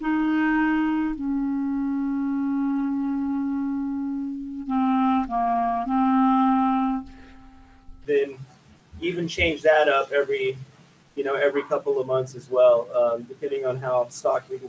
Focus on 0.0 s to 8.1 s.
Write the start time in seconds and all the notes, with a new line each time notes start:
0.00 D#4
1.14 C#4
4.67 C4
5.27 A#3
5.86 C4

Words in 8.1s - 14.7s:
then even change that up every you know every couple of months as well, um, depending on how stocked we can